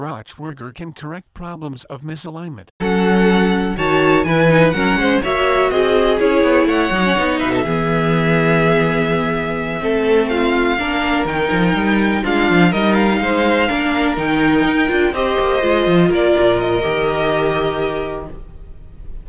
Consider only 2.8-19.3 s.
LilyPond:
<<
  \new Staff \with { instrumentName = "violin" } { \time 4/4 \tempo 4 = 124 fis''2 a''4 gis''4 | fis''4 e''4 dis''4 cis''4 | fis''4. e''2~ e''8~ | e''2.~ e''8 f''8~ |
f''4. g''2 f''8~ | f''8 dis''8 f''2~ f''8 g''8~ | g''4. dis''2 d''8~ | d''8 dis''2.~ dis''8 | }
  \new Staff \with { instrumentName = "violin" } { \time 4/4 a'2 cis''4 b'4 | ais'8 c''8 cis''4 gis'2 | cis''4. b'16 a'16 gis'2~ | gis'2~ gis'8 a'4 f'8~ |
f'8 ais'2. f'8~ | f'8 ais'4 c''4 ais'4.~ | ais'4. c''2 ais'8~ | ais'1 | }
  \new Staff \with { instrumentName = "viola" } { \time 4/4 cis'2 fis'4 e'8 dis'8 | cis'4 fis'2 e'4~ | e'8 dis'16 cis'16 dis'4 b2~ | b2~ b8 c'4.~ |
c'8 d'4 dis'2 d'8~ | d'8 dis'2 d'4 dis'8~ | dis'4 f'8 g'4 f'4.~ | f'4 g'2. | }
  \new Staff \with { instrumentName = "cello" } { \time 4/4 fis2 dis4 e4 | fis8 gis8 ais4 c'4 cis'8 b8 | a8 fis8 b8 b,8 e2~ | e2~ e8 a4.~ |
a8 ais4 dis8 f8 g4 gis8 | f8 g4 gis4 ais4 dis8~ | dis8 dis'8 d'8 c'8 ais8 gis8 f8 ais8 | ais,4 dis2. | }
>>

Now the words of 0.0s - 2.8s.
Rochwerger can correct problems of misalignment,